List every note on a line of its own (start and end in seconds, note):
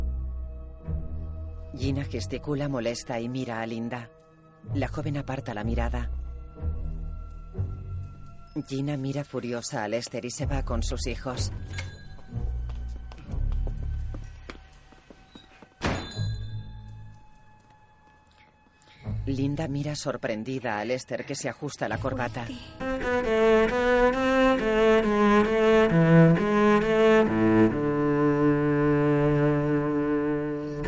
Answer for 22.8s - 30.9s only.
22.80 23.00 C4
23.03 23.24 B3
23.24 23.69 A3
23.69 24.13 B3
24.13 24.58 C4
24.59 25.03 A3
25.03 25.45 G#3
25.45 25.89 A3
25.90 26.35 E3
26.38 26.82 G#3
26.82 27.26 A3
27.28 27.70 A2
27.70 30.84 D3